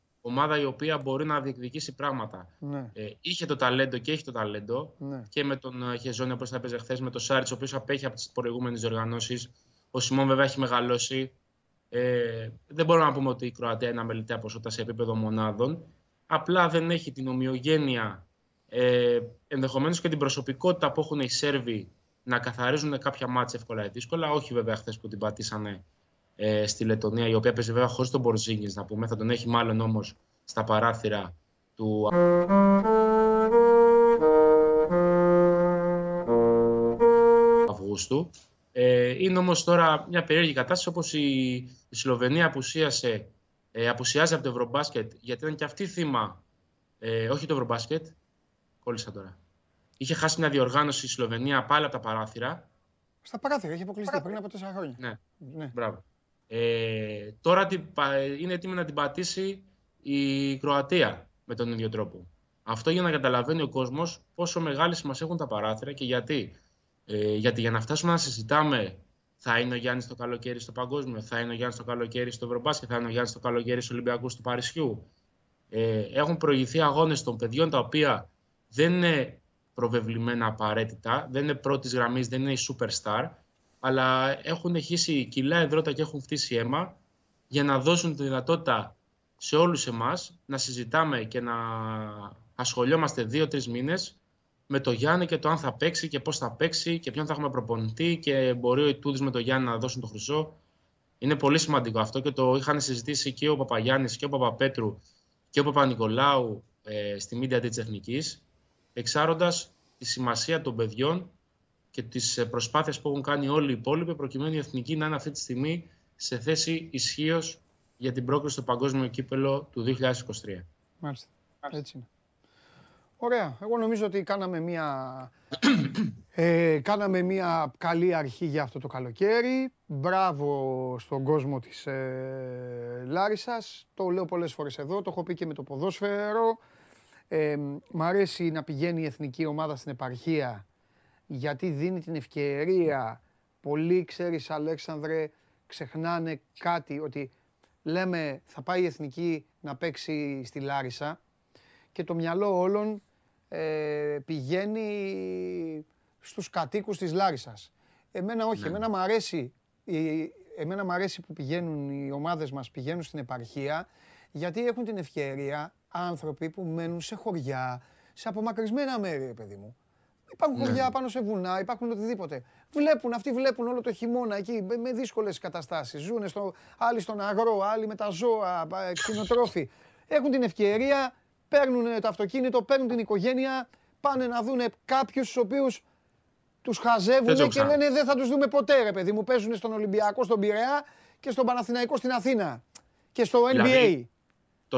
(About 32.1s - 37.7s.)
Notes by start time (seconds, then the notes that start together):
32.11 F3
32.47 G3
32.82 A3
33.50 A#3
34.18 D#3
34.88 F3
36.25 A#2
36.98 A#3